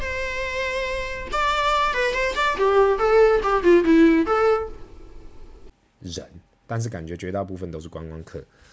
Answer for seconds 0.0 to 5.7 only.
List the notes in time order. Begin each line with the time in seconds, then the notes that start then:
0.00 C5
1.32 D5
1.93 B4
2.13 C5
2.35 D5
2.57 G4
2.98 A4
3.43 G4
3.63 F4
3.84 E4
4.26 A4